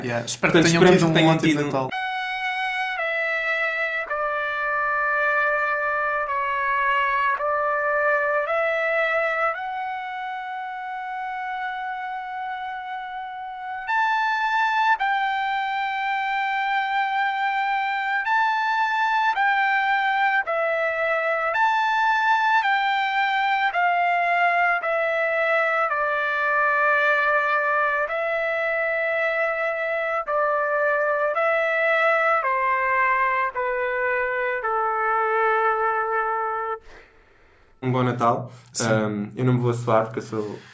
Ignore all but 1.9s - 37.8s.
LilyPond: \new Staff \with { instrumentName = "trumpet" } { \time 4/4 \tempo 4 = 55 fis''4 e''4 d''2 | cis''4 d''4 e''4 fis''4~ | fis''2. a''4 | g''2. a''4 |
g''4 e''4 a''4 g''4 | f''4 e''4 d''2 | e''2 d''4 e''4 | c''4 b'4 a'2 | }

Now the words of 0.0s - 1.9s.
Yeah, espero Portanto, que tenham tido que um ótimo tido Natal.